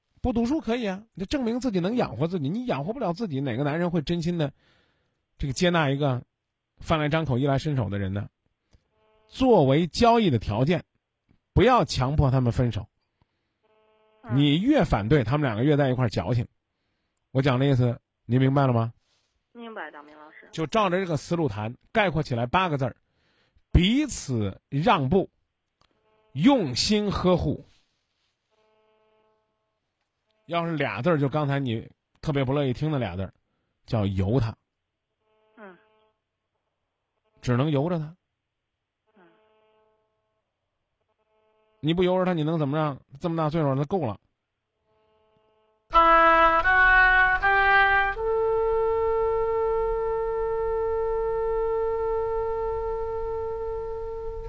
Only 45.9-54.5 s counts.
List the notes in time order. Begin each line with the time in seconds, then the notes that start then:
45.93 E4
46.63 F#4
47.41 G4
48.16 A4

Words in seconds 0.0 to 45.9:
不读书可以啊，你证明自己能养活自己。你养活不了自己，哪个男人会真心的这个接纳一个饭来张口、衣来伸手的人呢？作为交易的条件，不要强迫他们分手。你越反对，他们两个越在一块矫情。我讲的意思，你明白了吗？明白，张明老师。就照着这个思路谈，概括起来八个字儿。彼此让步，用心呵护。要是俩字儿，就刚才你特别不乐意听的俩字儿，叫由他。嗯。只能由着他。嗯。你不由着他，你能怎么让这么大岁数他够了？